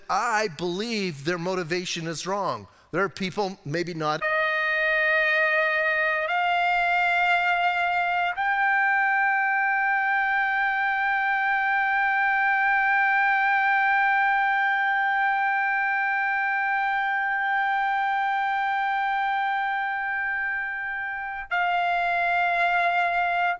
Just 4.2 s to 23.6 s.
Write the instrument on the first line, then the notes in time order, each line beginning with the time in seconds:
trumpet
4.21 D#5
6.27 F5
8.35 G5
21.50 F5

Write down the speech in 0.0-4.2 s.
I believe their motivation is wrong. There are people, maybe not